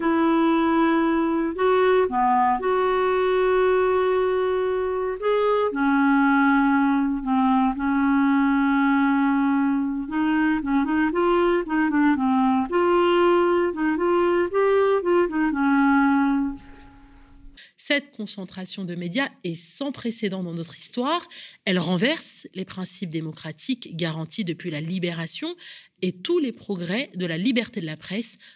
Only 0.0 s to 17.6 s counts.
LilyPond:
\new Staff \with { instrumentName = "clarinet" } { \time 4/4 \tempo 4 = 116 e'2. fis'4 | b4 fis'2.~ | fis'2 gis'4 cis'4~ | cis'2 c'4 cis'4~ |
cis'2.~ cis'8 dis'8~ | dis'8 cis'8 dis'8 f'4 dis'8 d'8 c'8~ | c'8 f'2 dis'8 f'4 | g'4 f'8 dis'8 cis'2 | }